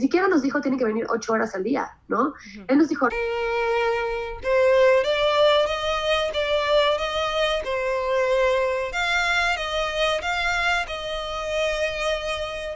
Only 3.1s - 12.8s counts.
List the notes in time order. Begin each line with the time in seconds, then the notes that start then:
3.10 A#4
4.43 C5
5.04 D5
5.66 D#5
6.33 D5
6.97 D#5
7.64 C5
8.92 F5
9.56 D#5
10.21 F5
10.87 D#5